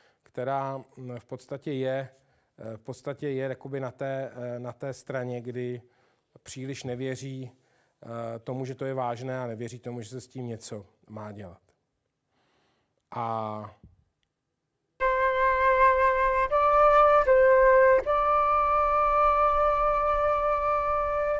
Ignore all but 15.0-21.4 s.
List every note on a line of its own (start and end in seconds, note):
15.00 16.49 C5
16.50 17.25 D5
17.26 18.01 C5
18.05 21.40 D5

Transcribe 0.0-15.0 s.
která hm, v podstatě je, eh, v podstatě je na té, eh, na té straně, kdy příliš nevěří tomu, že to je vážné a nevěří tomu, že se s tím něco má dělat. A